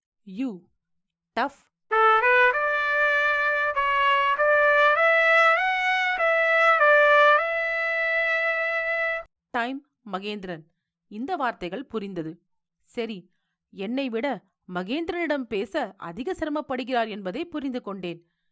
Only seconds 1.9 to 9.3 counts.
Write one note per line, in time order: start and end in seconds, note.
1.91 2.21 A4
2.21 2.52 B4
2.52 3.75 D5
3.75 4.36 C#5
4.37 4.96 D5
4.96 5.56 E5
5.56 6.17 F#5
6.18 6.79 E5
6.79 7.38 D5
7.38 9.21 E5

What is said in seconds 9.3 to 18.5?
time Mahendran. இந்த வார்த்தைகள் புரிந்தது. சரி என்னை விட மகேந்திரனிடம் பேச அதிக சிரமப்படுகிறார் என்பதை புரிந்து கொண்டேன்.